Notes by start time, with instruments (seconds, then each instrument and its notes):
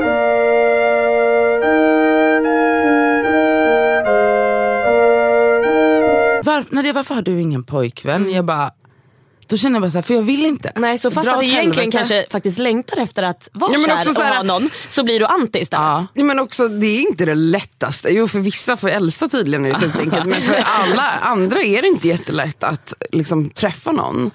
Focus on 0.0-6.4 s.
0.00 tuba A#3, trombone A#4, horn D5, trumpet F5
1.61 tuba D#4, horn D#5, trumpet G5
2.43 horn F5, trumpet G#5
2.81 tuba D4
3.23 tuba D#4, horn D#5, trumpet G5
3.64 tuba A#3
4.04 tuba G#3, trombone C5, trumpet F5
4.81 tuba A#3, trombone A#4, horn D5
5.62 tuba D#4, horn D#5, trumpet G5
6.01 tuba C#4, trumpet F5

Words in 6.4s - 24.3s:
Var, Nadia, varför har du ingen pojkvän? Jag bara, då känner jag bara så här, för jag vill inte. Nej så fast att egentligen helvete. kanske faktiskt längtar efter att vara Ja, kär och här- ha någon, så blir du anti istället. Ja. Men också, det är inte det lättaste. Jo, för vissa, för Elsa tydligen är det skitenkelt. men för alla andra är det inte jättelätt att liksom, träffa någon.